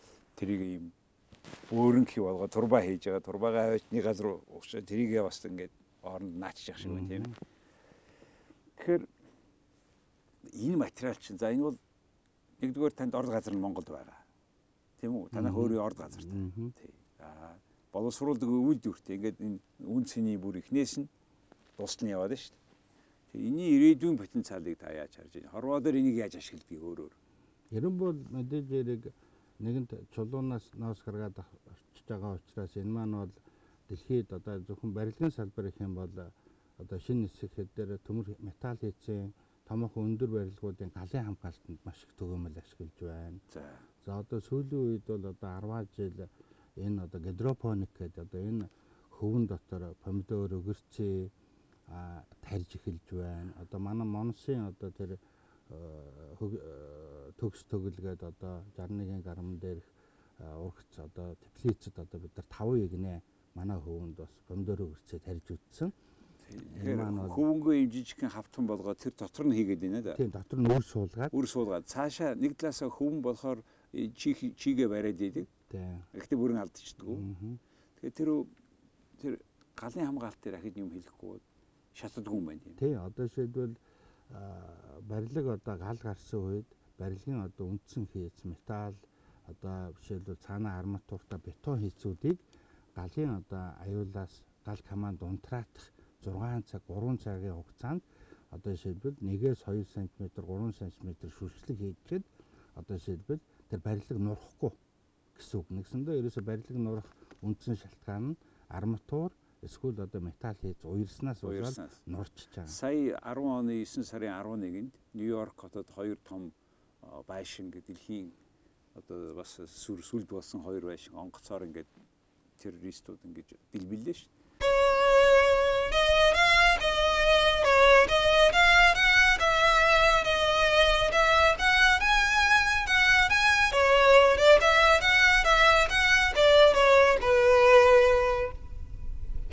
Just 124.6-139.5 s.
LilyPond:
\new Staff \with { instrumentName = "violin" } { \time 4/4 \tempo 4 = 138 cis''2. dis''4 | f''4 dis''2 cis''4 | dis''4 f''4 fis''4 e''4~ | e''4 dis''2 e''4 |
fis''4 gis''2 fis''4 | gis''4 cis''4. d''8 e''4 | fis''4 e''4 fis''4 d''4 | cis''4 b'2. | }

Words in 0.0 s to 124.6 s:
тэрийг ийм бөөрөн гэх болгоо турбаа хийж байгаа. Турбаагаа нэг газар уушаа тэрийгээ бас ингээд оронд наачж явах шиг байна тийм. Тэгэхээр энэ материал чинь за энэ бол нэгдүгээр танд орд газар нь Монголд байгаа. Тийм үү? Танай хөөрийн орд газар та. Тий. Аа боловсруулдаг үйлдвэртэй ингээд энэ үн цэний бүр ихнээс нь дуустал нь яваад шүү дээ. Тэгээ энэний ирээдүйн потенциалыг та яаж харж байна? Хорвоо дээр энийг яаж ашигладгийг өөрөөр. Ерөн бол мэдээж яриг нэгэнт чулуунаас ноос гаргаад орчиж байгаа учраас энэ маань бол дэлхийд одоо зөвхөн барилгын салбар их юм бол одоо шинэ хэсэг дээр төмөр металл хийцэн томоохон өндөр барилгуудын галын хамгаалтанд маш их төгөөмөл ашиглаж байна. За. За одоо сүүлийн үед бол одоо 10 жил энэ одоо гидропоник гэдэг одоо энэ хөвөн дотор помидор, өгөрцөө а тарж эхэлж байна. Одоо манай Монсын одоо тэр төгс төглгээд одоо 61-ийн гарам дээрх урагц одоо теплицэд одоо бид нар 5 игнэ манай хөвөнд бас помидор өрцөө тарьж үтсэн. Тэгэхээр хөвөнгөө юм жижигхэн хавтан болгоод тэр дотор нь хийгээд байна да. Тийм дотор нь үр суулгаад. Үр суулгаад цаашаа нэг талаасаа хөвөн болохоор чигээ бариад идэг. Тийм. Гэхдээ бүрэн алдчихдаг. Тэгэхээр тэр тэр галын хамгаалт дээр ахид юм хэлэхгүй шатдаггүй юм байна тийм. Тийм одоо шийдвэл барилга одоо гал гарсан үед барилгын одоо үндсэн хийц металл одоо жишээлбэл цаана арматурта бетон хийцүүдийг галын одоо аюулаас гал команд унтраах 6 цаг 3 цагийн хугацаанд одоо жишээлбэл 1-ээс 2 см 3 см шүршлэг хийчихэд одоо жишээлбэл тэр барилга нурахгүй гэсэн үг. Нэгсэндээ ерөөсө барилга нурах үндсэн шалтгаан нь арматур эсвэл одоо металл хийж уярснаас болоод нурчж байгаа. Сая 10 оны 9 сарын 11-нд Нью-Йорк хотод хоёр том байшин гэдэг дэлхийн одоо бас сүр сүлд болсон хоёр байшин онгоцоор ингээд террористууд ингэж дэлбэллээ шүү.